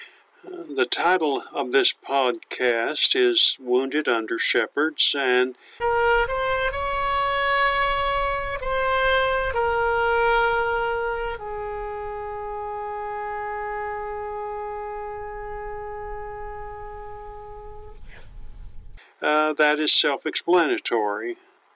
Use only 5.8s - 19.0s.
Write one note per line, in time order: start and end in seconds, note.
5.80 6.27 A#4
6.27 6.71 C5
6.71 8.59 C#5
8.60 9.53 C5
9.53 11.38 A#4
11.38 17.94 G#4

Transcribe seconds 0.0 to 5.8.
Uh, the title of this podcast is Wounded Under Shepherds, and